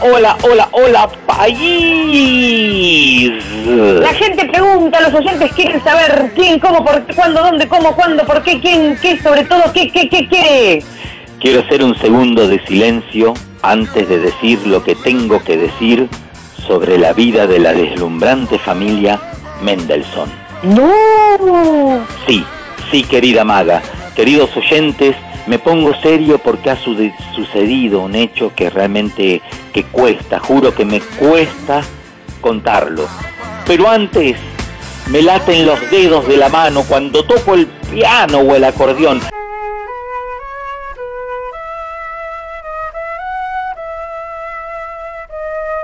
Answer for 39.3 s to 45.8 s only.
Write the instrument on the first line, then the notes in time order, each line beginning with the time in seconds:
flute
39.31 G#4
39.87 B4
40.39 C#5
40.96 B4
41.51 E5
42.63 D#5
42.93 E5
43.18 F#5
43.75 E5
45.29 D#5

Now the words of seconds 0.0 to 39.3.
hola, hola, hola, país. La gente pregunta, los oyentes quieren saber quién, cómo, por qué, cuándo, dónde, cómo, cuándo, por qué, quién, qué, sobre todo, qué, qué, qué, qué. Quiero hacer un segundo de silencio antes de decir lo que tengo que decir sobre la vida de la deslumbrante familia Mendelssohn. No. Sí, sí, querida maga, queridos oyentes, me pongo serio porque ha sucedido un hecho que realmente que cuesta, juro que me cuesta contarlo. Pero antes me laten los dedos de la mano cuando toco el piano o el acordeón,